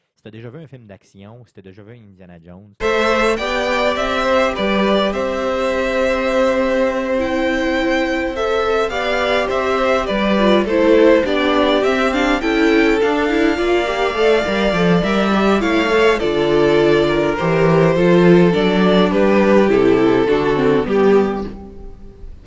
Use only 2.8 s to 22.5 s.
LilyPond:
<<
  \new Staff \with { instrumentName = "violin" } { \time 4/4 \tempo 4 = 103 e''4 g''4 e''4 d''4 | e''2.~ e''8 g''8~ | g''4. e''4 f''4 e''8~ | e''8 d''4 c''4 d''4 e''8 |
f''8 g''4 f''2~ f''8~ | f''4 e''4 f''4 d''4~ | d''4 c''2 d''4 | b'4 a'2 g'4 | }
  \new Staff \with { instrumentName = "violin" } { \time 4/4 c''4 d''4. c''8 b'4 | c''1~ | c''2~ c''8 d''4 c''8~ | c''8 b'4 a'4 g'4.~ |
g'8 a'2 d''4.~ | d''2 cis''4 a'4~ | a'8 ais'4. a'2 | g'2 fis'4 g'4 | }
  \new Staff \with { instrumentName = "viola" } { \time 4/4 a'4 g'2.~ | g'2.~ g'8 e'8~ | e'4. a'4 g'4.~ | g'4 f'8 e'4 d'4 c'8 |
d'8 e'4 d'8 e'8 f'8 g'8 a'8 | ais'8 a'8 ais'8 g'8 e'8 a'8 f'4~ | f'4 g'4 f'4 d'4~ | d'4 e'4 d'8 c'8 b4 | }
  \new Staff \with { instrumentName = "cello" } { \time 4/4 a4 b4 c'4 g4 | c'1~ | c'2~ c'8 b4 c'8~ | c'8 g4 a4 b4 c'8~ |
c'8 cis'4 d'4 ais4 a8 | g8 f8 g4 a4 d4~ | d4 e4 f4 fis4 | g4 c4 d4 g4 | }
>>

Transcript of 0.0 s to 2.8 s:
Si tu as déjà vu un film d'action, si tu as déjà vu Indiana Jones,